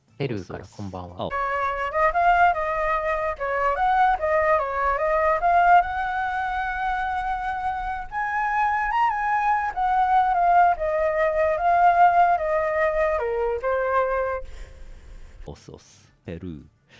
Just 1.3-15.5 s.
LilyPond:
\new Staff \with { instrumentName = "flute" } { \time 4/4 \tempo 4 = 146 cis''4. dis''8 f''4 dis''4~ | dis''4 cis''4 fis''4 dis''4 | cis''4 dis''4 f''4 fis''4~ | fis''1~ |
fis''8 gis''2 ais''8 gis''4~ | gis''8 fis''4. f''4 dis''4~ | dis''4 f''2 dis''4~ | dis''4 ais'4 c''2 | }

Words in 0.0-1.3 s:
ペルーからこんばんあは。